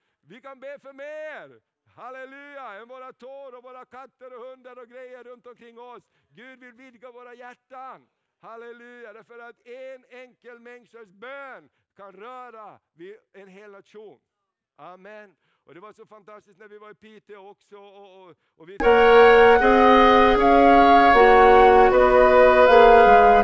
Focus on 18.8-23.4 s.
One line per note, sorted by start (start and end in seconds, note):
18.80 19.60 A#3
18.80 19.57 A#4
18.80 19.58 C#5
18.80 20.37 F#5
19.59 20.35 C4
19.59 21.13 G#4
19.59 20.37 D#5
20.35 21.12 C#4
20.35 21.91 C#5
20.35 21.13 F5
21.13 21.90 A#3
21.13 22.67 F#4
21.13 21.90 F#5
21.91 22.68 B3
21.91 23.44 B4
21.91 22.66 D#5
22.66 23.05 A#3
22.66 23.44 G#4
22.66 23.43 F5
23.05 23.43 G#3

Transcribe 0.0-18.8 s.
Vi kan be för mer! Halleluja! Än våra tår och våra katter och hundar och grejer runt omkring oss. Gud vill vidga våra hjärtan. Halleluja, därför att en enkel människas bön kan röra vid en hel nation. Amen. Och Det var så fantastiskt när vi var i Piteå också och, och, och vi